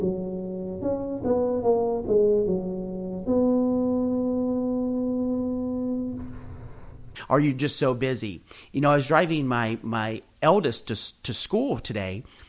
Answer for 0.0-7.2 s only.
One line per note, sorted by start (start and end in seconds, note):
0.00 0.81 F#3
0.81 1.22 C#4
1.24 1.63 B3
1.63 2.04 A#3
2.07 2.45 G#3
2.45 3.26 F#3
3.26 6.14 B3